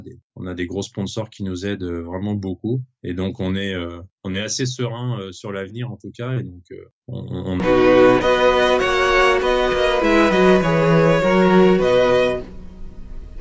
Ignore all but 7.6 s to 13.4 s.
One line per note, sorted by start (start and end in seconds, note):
7.60 8.20 B2
7.60 8.21 D#4
7.60 8.21 F#4
7.60 8.21 B4
8.20 8.80 B3
8.20 10.00 F#4
8.20 8.79 B4
8.20 8.78 D#5
8.78 9.41 A#3
8.78 9.39 C#5
8.78 9.38 F#5
9.41 9.71 B3
9.41 11.21 B4
9.41 10.02 D#5
9.72 10.02 A#3
10.00 10.30 G#3
10.00 10.30 E4
10.00 10.31 E5
10.30 10.60 F#3
10.30 10.62 F#4
10.30 10.61 D#5
10.61 11.21 E3
10.61 11.21 G#4
10.61 11.81 C#5
11.21 11.79 F#3
11.21 12.41 F#4
11.21 11.78 A#4
11.78 12.39 B2
11.78 12.38 B4
11.78 12.41 D#5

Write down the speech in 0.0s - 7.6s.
des on a des gros sponsors qui nous aident euh, vraiment beaucoup. Et donc on est euh, on est assez serein sur l'avenir en tout cas. Et donc on, on,